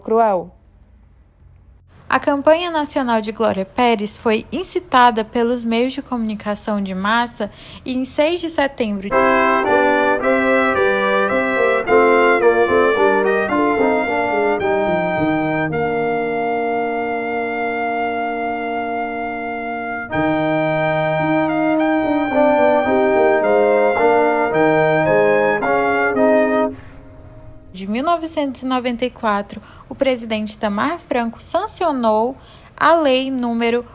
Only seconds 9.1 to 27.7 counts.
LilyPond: <<
  \new Staff \with { instrumentName = "trumpet" } { \time 4/4 \tempo 4 = 109 c''4 d''4 e''4 d''4 | e''4 f''4 d''4. dis''8 | f''2 g''2 | f''1~ |
f''1 | g''2~ g''8 f''8 g''4~ | g''2 f''2 | g''4 gis''4 f''4 dis''4 | }
  \new Staff \with { instrumentName = "horn" } { \time 4/4 g'2 c''4 b'4 | c''4 f'2 ais'4 | a'4 ais'2.~ | ais'1~ |
ais'1~ | ais'1 | d''4 g'4 c''4 ais'4~ | ais'4 c''4 gis'2 | }
  \new Staff \with { instrumentName = "trombone" } { \time 4/4 e'4 d'4 g'2~ | g'4 c'4 ais8 c'8 d'8 g'8 | f'8 dis'8 d'4 dis'2 | d'1~ |
d'1 | dis'1 | d'4 dis'2 d'4 | dis'2 cis'4 dis'4 | }
  \new Staff \with { instrumentName = "tuba" } { \time 4/4 c'4 b4 c'4 g4 | c'8 ais8 a4 ais8 a8 g4 | d'8 c'8 ais8 gis8 g8 f8 dis4 | ais1~ |
ais1 | dis2 dis'4. d'8 | c'8 b8 c'8 ais8 gis4 ais4 | dis4 gis4 cis'4 c'4 | }
>>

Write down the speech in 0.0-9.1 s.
cruel. A campanha nacional de Glória Pérez foi incitada pelos meios de comunicação de massa e, em 6 de setembro